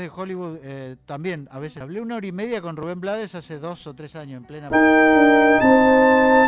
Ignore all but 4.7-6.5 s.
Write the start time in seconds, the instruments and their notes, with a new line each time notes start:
4.70 trombone D#4, tuba D#4, horn A#4, trumpet G5
5.13 tuba D4
5.60 tuba C4, horn C5, trumpet A5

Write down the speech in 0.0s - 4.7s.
de Hollywood eh, también a veces hablé una hora y media con Rubén Blades hace dos o tres años en plena